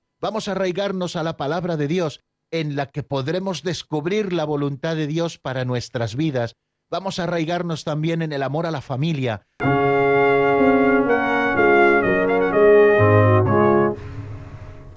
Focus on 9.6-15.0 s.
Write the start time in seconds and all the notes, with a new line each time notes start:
9.60 C#3 C#4 G#4 F5
10.58 C4
11.05 A#3 A#4 F#5
11.53 G#3 F4 F5
12.02 F#3 A#4 D#5
12.28 F5
12.40 F#5
12.52 G#3 G#4 D#5
12.96 G#2 C4
13.24 F#4
13.44 C#3 G#3 F4 C#5